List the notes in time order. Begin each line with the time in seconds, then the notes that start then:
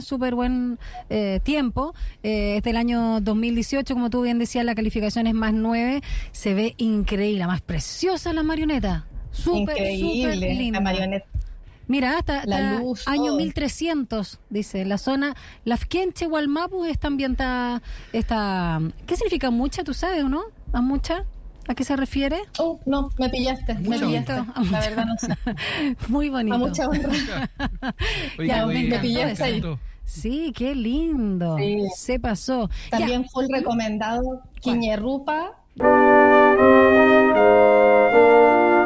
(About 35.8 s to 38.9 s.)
35.80 B3 D4 G4 D5
36.56 C4 D#5
36.97 D#4
37.33 G#3 C5 F5
38.11 A#3 D4 A#4
38.50 F4